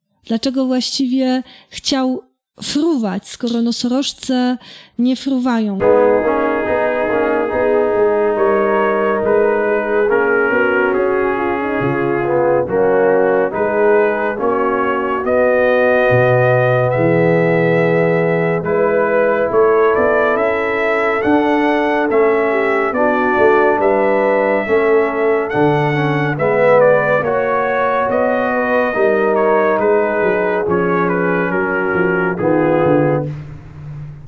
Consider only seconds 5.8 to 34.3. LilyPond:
<<
  \new Staff \with { instrumentName = "trumpet" } { \time 4/4 \tempo 4 = 70 gis'2. cis''4 | b'4 ais'4 gis'2 | fis'4 b'4 cis''4 dis''4~ | dis''4 e''2 b'4 |
cis''8 d''8 e''4 fis''4 e''4 | d''4 e''2 fis''4 | e''8 d''8 cis''4 dis''4. cis''8 | b'4 cis''8 b'8 ais'4 gis'4 | }
  \new Staff \with { instrumentName = "horn" } { \time 4/4 dis'2 gis'4 ais'4~ | ais'8 gis'4 fis'4 f'16 dis'16 f'4 | cis'4 gis'4 fis'2~ | fis'4 gis'2 b'4 |
a'2.~ a'8 g'8 | fis'4 b'4 a'2 | b'4 cis''4. b'8 ais'4 | gis'2 fis'4 f'4 | }
  \new Staff \with { instrumentName = "trombone" } { \time 4/4 b8 cis'8 dis'8 cis'8 dis'2~ | dis'4 cis'2~ cis'8 b8 | ais4 dis'4 cis'4 b4~ | b2. e'4~ |
e'2 d'4 cis'4 | d'2 cis'4 d'8 cis'8 | b4 fis'2 dis'4~ | dis'4 cis'2 b4 | }
  \new Staff \with { instrumentName = "tuba" } { \time 4/4 gis8 ais8 b8 ais8 b8 gis8 g4 | gis4 ais8 b8 cis'4 cis4 | fis4 gis4 ais4 b4 | b,4 e2 gis4 |
a8 b8 cis'4 d'4 a4 | b8 a8 g4 a4 d4 | gis4 ais4 b4 g4 | gis8 fis8 f4 fis8 f8 dis8 d8 | }
>>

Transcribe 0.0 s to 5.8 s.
Dlaczego właściwie chciał fruwać, skoro nosorożce nie fruwają?